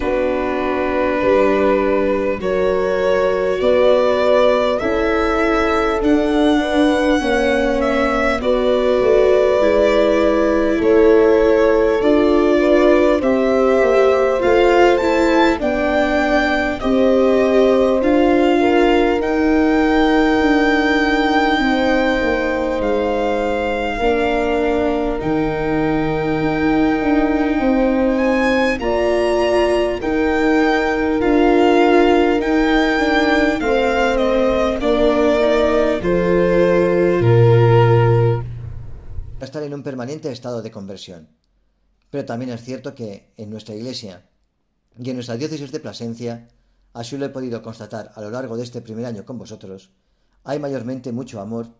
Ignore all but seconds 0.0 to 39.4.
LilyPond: <<
  \new Staff \with { instrumentName = "violin" } { \time 4/4 \tempo 4 = 50 b'2 cis''4 d''4 | e''4 fis''4. e''8 d''4~ | d''4 cis''4 d''4 e''4 | f''8 a''8 g''4 dis''4 f''4 |
g''2. f''4~ | f''4 g''2~ g''8 gis''8 | ais''4 g''4 f''4 g''4 | f''8 dis''8 d''4 c''4 ais'4 | }
  \new Staff \with { instrumentName = "horn" } { \time 4/4 fis'4 b'4 ais'4 b'4 | a'4. b'8 cis''4 b'4~ | b'4 a'4. b'8 c''4~ | c''4 d''4 c''4. ais'8~ |
ais'2 c''2 | ais'2. c''4 | d''4 ais'2. | c''4 ais'4 a'4 ais'4 | }
  \new Staff \with { instrumentName = "viola" } { \time 4/4 d'2 fis'2 | e'4 d'4 cis'4 fis'4 | e'2 f'4 g'4 | f'8 e'8 d'4 g'4 f'4 |
dis'1 | d'4 dis'2. | f'4 dis'4 f'4 dis'8 d'8 | c'4 d'8 dis'8 f'2 | }
  \new Staff \with { instrumentName = "tuba" } { \time 4/4 b4 g4 fis4 b4 | cis'4 d'4 ais4 b8 a8 | gis4 a4 d'4 c'8 ais8 | a4 b4 c'4 d'4 |
dis'4 d'4 c'8 ais8 gis4 | ais4 dis4 dis'8 d'8 c'4 | ais4 dis'4 d'4 dis'4 | a4 ais4 f4 ais,4 | }
>>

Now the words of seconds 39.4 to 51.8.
a estar en un permanente estado de conversión. Pero también es cierto que en nuestra Iglesia y en nuestra diócesis de Plasencia, así lo he podido constatar a lo largo de este primer año con vosotros, hay mayormente mucho amor,